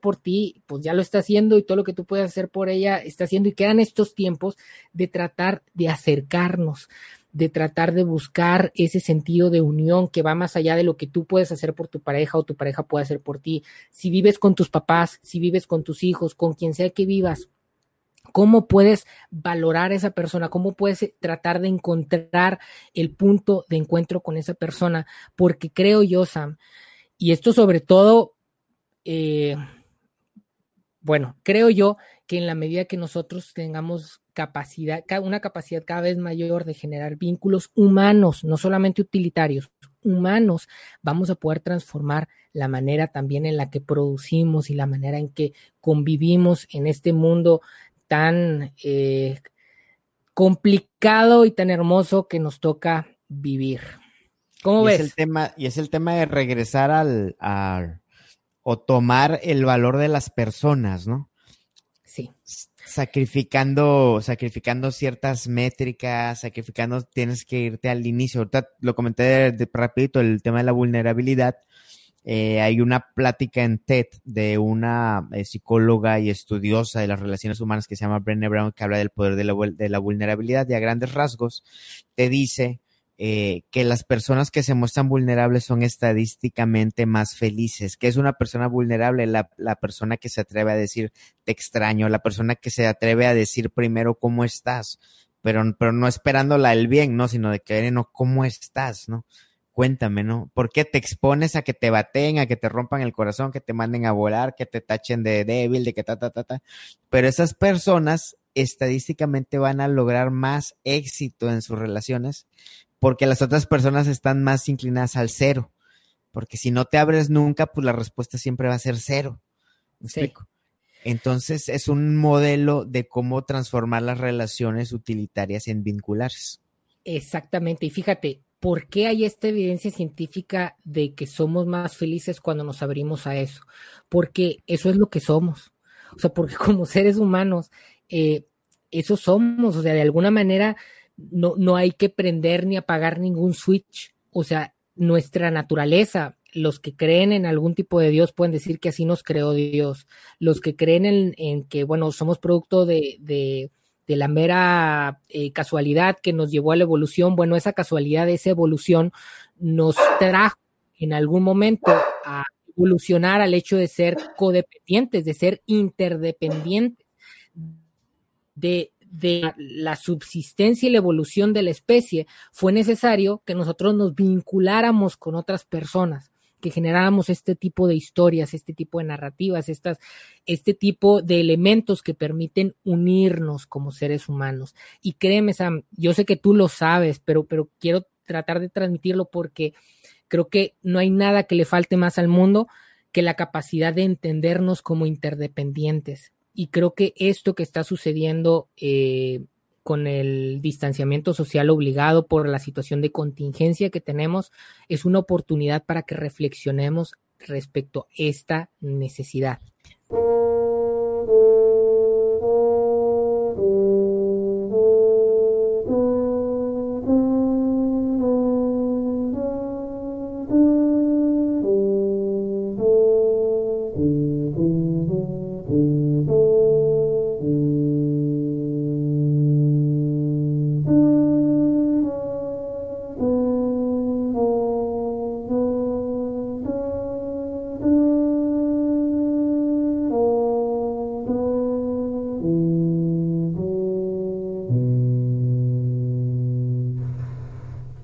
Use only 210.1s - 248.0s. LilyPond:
\new Staff \with { instrumentName = "tuba" } { \time 4/4 \tempo 4 = 52 ais4 a4 ais4 g4 | a4 b4 c'4 b4 | cis'4 d'4 g4 a4 | d8 e8 fis8 d8 a4 d4~ |
d2 d'4 cis'4 | b4 ais4 b4 cis'4 | d'2 ais4 b4 | e4 fis4 b,2 | }